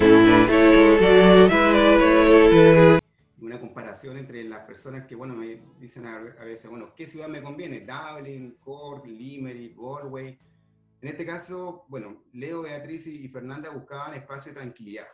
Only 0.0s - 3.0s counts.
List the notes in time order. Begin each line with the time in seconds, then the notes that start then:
0.00 A2 C#4 E4 A4
0.24 D4 B4
0.47 A3 E4 A4 C#5
0.75 G#3
0.99 F#3 F#4 D5
1.48 G#3 E4 B4 E5
1.73 D5
1.99 A3 C#5
2.27 A4
2.51 E3 B4
2.75 G#4